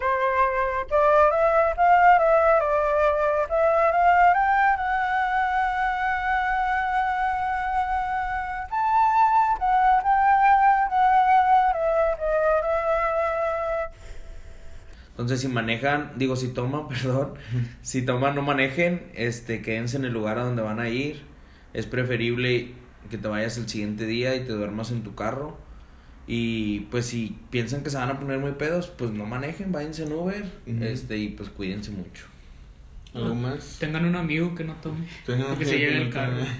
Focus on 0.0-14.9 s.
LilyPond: \new Staff \with { instrumentName = "flute" } { \time 4/4 \tempo 4 = 138 c''2 d''4 e''4 | f''4 e''4 d''2 | e''4 f''4 g''4 fis''4~ | fis''1~ |
fis''1 | a''2 fis''4 g''4~ | g''4 fis''2 e''4 | dis''4 e''2. | }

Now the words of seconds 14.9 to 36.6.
Entonces, si manejan, digo, si toman, perdón, si toman, no manejen, este, quédense en el lugar a donde van a ir. Es preferible que te vayas el siguiente día y te duermas en tu carro. Y pues si piensan que se van a poner muy pedos, pues no manejen, váyanse en Uber, este, y pues cuídense mucho. ¿Algo más? Tengan un amigo que no tome. Tengan que se lleve el carro.